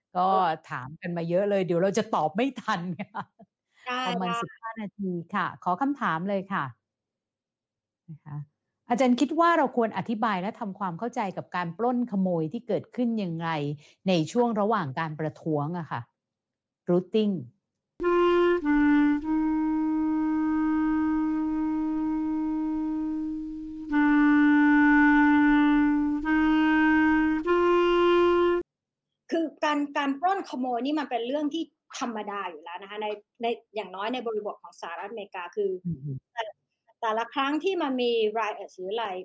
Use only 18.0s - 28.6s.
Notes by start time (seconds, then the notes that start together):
18.00 F4
18.61 D4
19.19 D#4
23.89 D4
26.22 D#4
27.44 F4